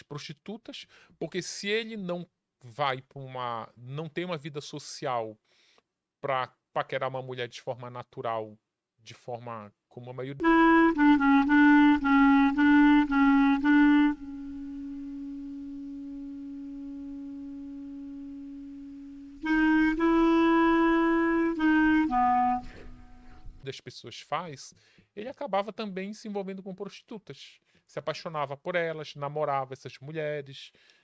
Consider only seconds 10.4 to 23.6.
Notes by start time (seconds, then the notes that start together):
10.40 E4
10.95 D4
11.17 C#4
11.46 D4
12.00 C#4
12.54 D4
13.07 C#4
13.61 D4
14.13 C#4
19.42 D#4
19.96 E4
21.56 D#4
22.07 B3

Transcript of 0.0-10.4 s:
prostitutas, porque se ele não vai para uma. não tem uma vida social para paquerar uma mulher de forma natural, de forma como a maioria